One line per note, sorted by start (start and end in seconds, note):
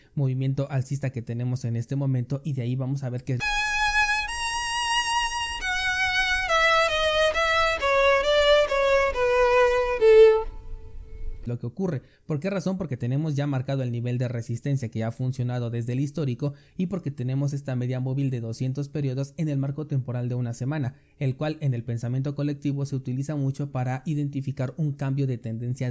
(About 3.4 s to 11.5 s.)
3.40 4.27 G#5
4.27 5.60 A#5
5.61 6.48 F#5
6.48 6.88 E5
6.88 7.32 D#5
7.34 7.78 E5
7.80 8.23 C#5
8.23 8.67 D5
8.68 9.12 C#5
9.13 9.99 B4
9.99 10.43 A4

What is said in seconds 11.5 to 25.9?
lo que ocurre. ¿Por qué razón? Porque tenemos ya marcado el nivel de resistencia que ha funcionado desde el histórico y porque tenemos esta media móvil de 200 periodos en el marco temporal de una semana, el cual en el pensamiento colectivo se utiliza mucho para identificar un cambio de tendencia